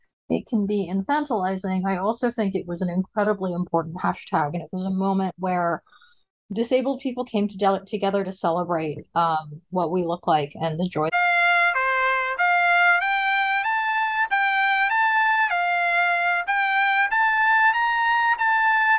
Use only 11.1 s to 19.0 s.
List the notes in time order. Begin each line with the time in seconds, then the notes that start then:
11.11 F5
11.74 C5
12.37 F5
13.01 G5
13.64 A5
14.30 G5
14.90 A5
15.50 F5
16.47 G5
17.10 A5
17.73 A#5
18.38 A5